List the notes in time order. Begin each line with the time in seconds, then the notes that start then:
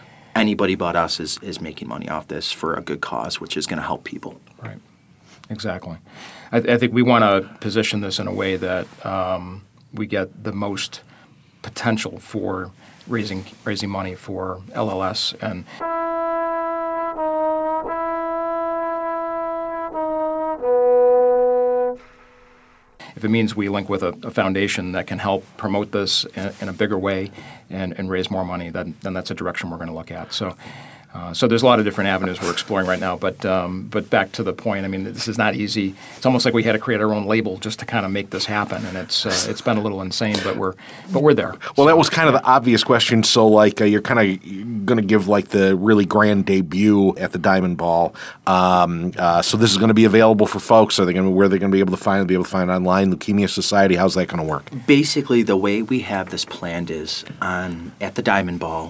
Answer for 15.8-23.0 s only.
15.80 E4
17.15 D#4
17.86 E4
19.92 D#4
20.58 B3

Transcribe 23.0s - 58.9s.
if it means we link with a, a foundation that can help promote this in, in a bigger way and, and raise more money, then, then that's a direction we're going to look at. So. Uh, so there's a lot of different avenues we're exploring right now, but um, but back to the point. I mean, this is not easy. It's almost like we had to create our own label just to kind of make this happen, and it's uh, it's been a little insane, but we're but we're there. Well, that was kind of the obvious question. So, like, uh, you're kind of going to give like the really grand debut at the Diamond Ball. Um, uh, so, this is going to be available for folks. Are they going to where they're going to be able to find? Be able to find online. Leukemia Society. How's that going to work? Basically, the way we have this planned is on at the Diamond Ball.